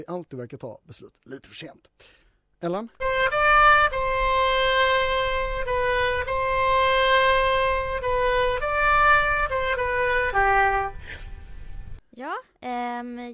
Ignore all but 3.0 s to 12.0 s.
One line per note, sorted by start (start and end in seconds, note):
3.00 3.29 C5
3.30 3.89 D5
3.91 5.66 C5
5.66 6.24 B4
6.26 8.02 C5
8.02 8.60 B4
8.60 9.49 D5
9.49 9.76 C5
9.76 10.33 B4
10.33 10.92 G4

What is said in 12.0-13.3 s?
Ja, ehm,